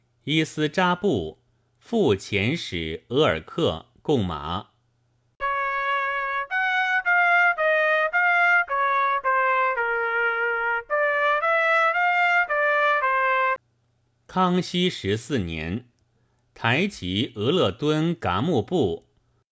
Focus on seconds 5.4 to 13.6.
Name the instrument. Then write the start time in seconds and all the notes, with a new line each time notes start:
trumpet
5.40 C#5
6.50 F#5
7.05 F5
7.56 D#5
8.12 F5
8.68 C#5
9.23 C5
9.76 A#4
10.89 D5
11.41 E5
11.93 F5
12.48 D5
13.01 C5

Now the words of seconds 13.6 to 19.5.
康熙十四年，台吉俄勒敦噶木布